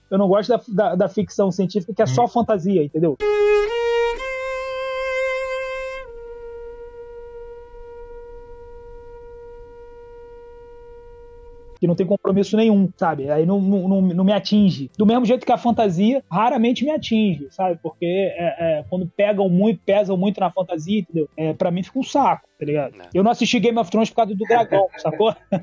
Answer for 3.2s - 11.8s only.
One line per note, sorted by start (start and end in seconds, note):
3.20 3.68 G#4
3.68 4.15 A#4
4.17 6.04 C5
6.04 11.76 A#4